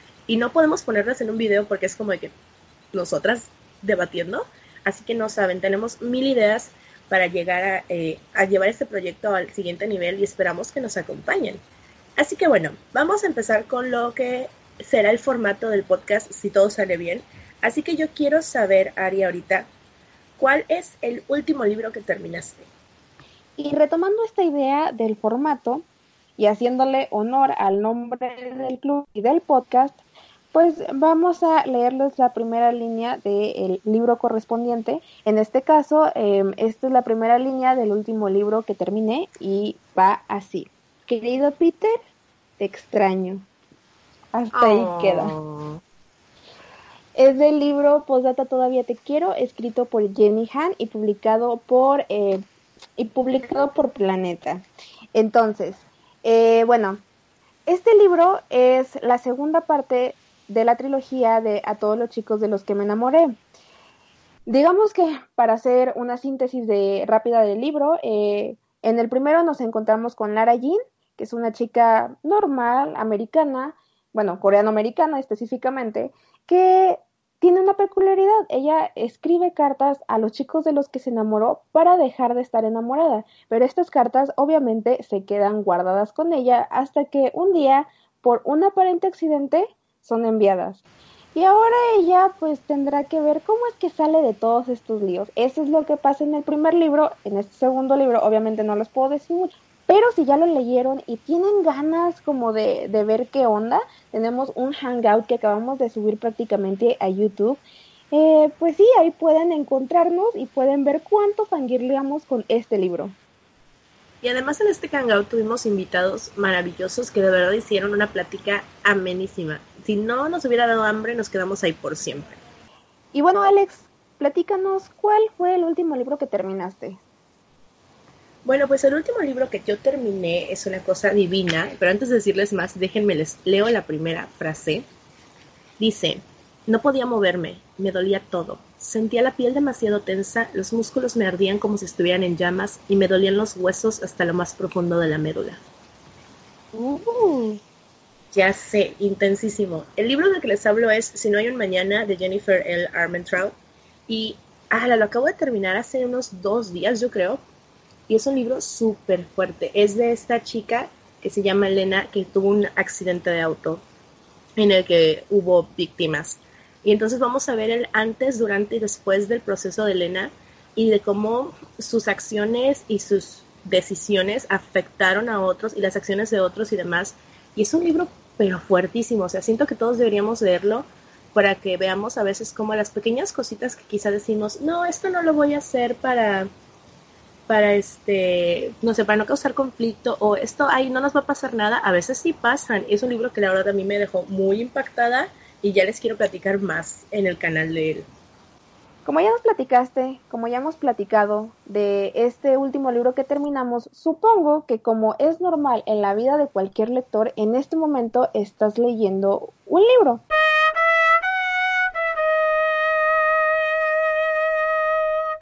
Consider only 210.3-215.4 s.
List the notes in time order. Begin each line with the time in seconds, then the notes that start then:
210.30 D#5
210.74 E5
211.22 F#5
211.93 E5
212.15 D#5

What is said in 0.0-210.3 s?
y no podemos ponerlas en un video porque es como de que nosotras debatiendo, así que no saben, tenemos mil ideas para llegar eh, a, llevar este proyecto al siguiente nivel y esperamos que nos acompañen. Así que bueno, vamos a empezar con lo que será el formato del podcast si todo sale bien. Así que yo quiero saber, Ari, ahorita, ¿cuál es el último libro que terminaste? Y retomando esta idea del formato, y haciéndole honor al nombre del club y del podcast, pues vamos a leerles la primera línea del libro correspondiente. En este caso, em, esta es la primera línea del último libro que terminé y va así. Querido Peter, te extraño. Hasta ahí Oh. queda. Es del libro Postdata Todavía Te Quiero, escrito por Jenny Han y publicado por, eh, y publicado por Planeta. Entonces, eh, bueno, este libro es la segunda parte de la trilogía de A todos los chicos de los que me enamoré. Digamos que para hacer una síntesis rápida del libro, eh, en el primero nos encontramos con Lara Jean, que es una chica normal, americana, bueno, coreano-americana específicamente, que tiene una peculiaridad. Ella escribe cartas a los chicos de los que se enamoró para dejar de estar enamorada, pero estas cartas obviamente se quedan guardadas con ella hasta que un día, por un aparente accidente, son enviadas. Y ahora ella pues tendrá que ver cómo es que sale de todos estos líos. Eso es lo que pasa en el primer libro. En este segundo libro obviamente no les puedo decir mucho. Pero si ya lo leyeron y tienen ganas como de, de ver qué onda, tenemos un hangout que acabamos de subir prácticamente a YouTube. Eh, pues sí, ahí pueden encontrarnos y pueden ver cuánto fangirleamos con este libro. Y además en este hangout tuvimos invitados maravillosos que de verdad hicieron una plática amenísima. Si no nos hubiera dado hambre, nos quedamos ahí por siempre. Y bueno, Alex, platícanos cuál fue el último libro que terminaste. Bueno, pues el último libro que yo terminé es una cosa divina, pero antes de decirles más, déjenme les leo la primera frase. Dice, No podía moverme, me dolía todo. Sentía la piel demasiado tensa, los músculos me ardían como si estuvieran en llamas y me dolían los huesos hasta lo más profundo de la médula. Uh. Ya sé, intensísimo. El libro del que les hablo es Si no hay un mañana de Jennifer L. Armentrout y ah, lo acabo de terminar hace unos dos días, yo creo. Y es un libro súper fuerte. Es de esta chica que se llama Elena que tuvo un accidente de auto en el que hubo víctimas y entonces vamos a ver el antes, durante y después del proceso de Elena y de cómo sus acciones y sus decisiones afectaron a otros y las acciones de otros y demás. Y es un libro pero fuertísimo, o sea, siento que todos deberíamos leerlo para que veamos a veces como las pequeñas cositas que quizá decimos, no, esto no lo voy a hacer para, para este, no sé, para no causar conflicto o esto ahí no nos va a pasar nada, a veces sí pasan. Es un libro que la verdad a mí me dejó muy impactada y ya les quiero platicar más en el canal de él. Como ya nos platicaste, como ya hemos platicado de este último libro que terminamos, supongo que como es normal en la vida de cualquier lector, en este momento estás leyendo un libro.